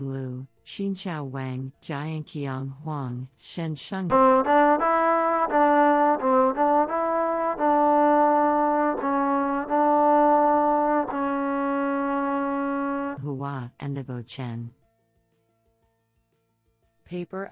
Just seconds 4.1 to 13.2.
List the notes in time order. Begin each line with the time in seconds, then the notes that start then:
4.10 C4
4.45 D4
4.79 E4
5.49 D4
6.19 C4
6.54 D4
6.88 E4
7.57 D4
9.01 C#4
9.68 D4
11.10 C#4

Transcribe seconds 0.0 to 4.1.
Lu, Xinxiao Wang, Jianqiang Huang, Shen